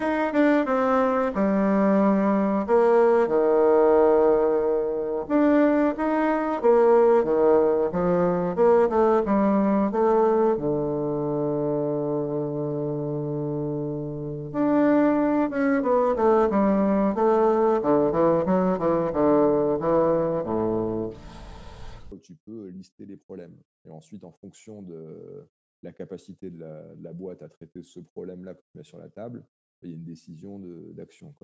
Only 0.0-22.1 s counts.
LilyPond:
\new Staff \with { instrumentName = "bassoon" } { \time 4/4 \tempo 4 = 91 dis'8 d'8 c'4 g2 | ais4 dis2. | d'4 dis'4 ais4 dis4 | f4 ais8 a8 g4 a4 |
d1~ | d2 d'4. cis'8 | b8 a8 g4 a4 d8 e8 | fis8 e8 d4 e4 a,4 | }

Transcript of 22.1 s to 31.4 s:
où tu peux lister les problèmes. Et ensuite, en fonction de la capacité de la, boîte à traiter ce problème-là que tu mets sur la table, il y a une décision d'action.